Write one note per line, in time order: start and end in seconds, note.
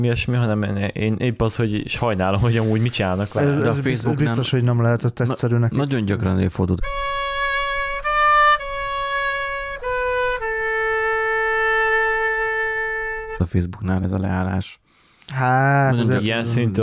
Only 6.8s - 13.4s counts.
6.82 8.02 C#5
8.03 8.58 D5
8.58 9.78 C#5
9.82 10.40 B4
10.40 13.40 A4